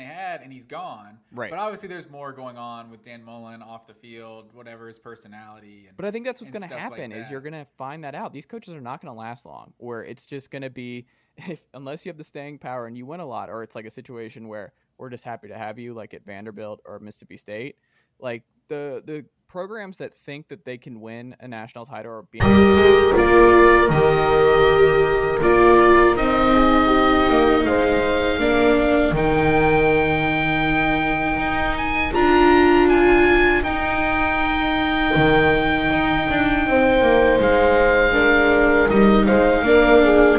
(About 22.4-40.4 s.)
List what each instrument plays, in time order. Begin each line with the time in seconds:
22.40 double bass G3, viola G4, horn A#4, oboe D#5
22.75 double bass G#3
23.13 double bass A#3, viola F4, oboe D5
23.89 double bass D#3, viola G4, oboe D#5
25.41 double bass A#3, viola F4, oboe D5
26.16 double bass C4, viola D#4, oboe D#5
26.54 horn G#4
26.86 horn G4
27.29 double bass A#3
27.65 double bass G#3, horn C5, oboe F5
28.39 double bass A#3, viola D4, horn A#4
29.11 double bass D#3, viola D#4, oboe G5
31.37 double bass D#4
31.77 oboe G#5
32.13 double bass D4, viola F4, oboe A#5
32.88 oboe G#5
33.62 double bass D#4, viola D#4, oboe G5
35.15 double bass D#3
35.90 double bass D#4
36.29 double bass D4
36.66 double bass C4, horn C5
37.01 double bass A#3
37.39 double bass G#3, oboe F5
38.12 viola D4, horn A#4
38.89 double bass G3, viola D#4, oboe D#5
39.26 double bass G#3, horn C5, oboe F5
39.62 double bass A#3, viola D4, horn A#4
40.03 horn G#4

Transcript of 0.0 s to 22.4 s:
had, and he's gone. Right. But obviously, there's more going on with Dan Mullen off the field, whatever his personality. And, but I think that's what's going to happen like is you're going to find that out. These coaches are not going to last long. Where it's just going to be, if, unless you have the staying power and you win a lot, or it's like a situation where we're just happy to have you, like at Vanderbilt or Mississippi State. Like the the programs that think that they can win a national title or be